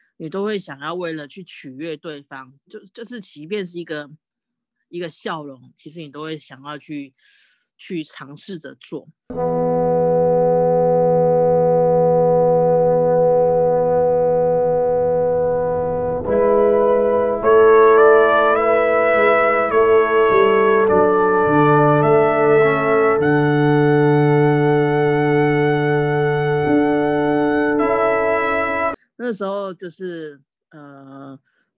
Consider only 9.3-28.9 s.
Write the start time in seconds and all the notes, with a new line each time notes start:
9.30 E3 B3 G#4 E5
16.24 G#3 E4 B4
17.41 A3 A4 C#5
17.97 D5
18.55 B4 E5
19.14 G#3
19.70 A3 A4 C#5
20.30 G3
20.87 F#3 D4 D5
21.45 D3
22.02 A3 E5
22.62 C#4
23.18 D3 D4 F#5
26.66 D4
27.78 C#4 E4 E5